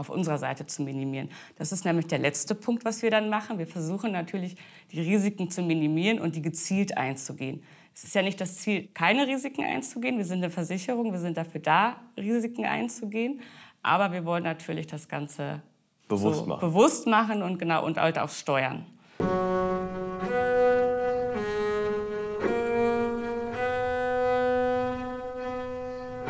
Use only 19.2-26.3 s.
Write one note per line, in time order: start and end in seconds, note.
19.20 20.26 F#3
20.26 21.35 B3
21.35 22.44 G#3
22.46 23.54 A#3
23.54 26.27 B3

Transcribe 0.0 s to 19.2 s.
auf unserer Seite zu minimieren. Das ist nämlich der letzte Punkt, was wir dann machen. Wir versuchen natürlich, die Risiken zu minimieren und die gezielt einzugehen. Es ist ja nicht das Ziel, keine Risiken einzugehen. Wir sind eine Versicherung, wir sind dafür da, Risiken einzugehen. Aber wir wollen natürlich das Ganze bewusst, so machen. bewusst machen und genau und halt auch steuern.